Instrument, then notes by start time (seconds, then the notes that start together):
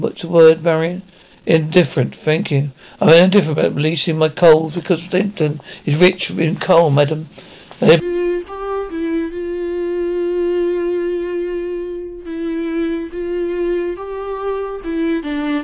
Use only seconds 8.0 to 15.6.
viola
8.00 F4
8.47 G4
8.90 E4
9.31 F4
12.25 E4
13.12 F4
13.96 G4
14.84 E4
15.23 D4